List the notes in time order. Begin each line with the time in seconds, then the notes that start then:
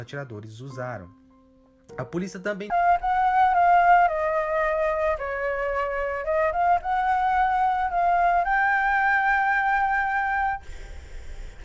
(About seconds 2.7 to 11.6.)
2.70 F5
3.00 F#5
3.54 F5
4.08 D#5
5.18 C#5
6.24 D#5
6.52 F5
6.81 F#5
7.90 F5
8.44 G5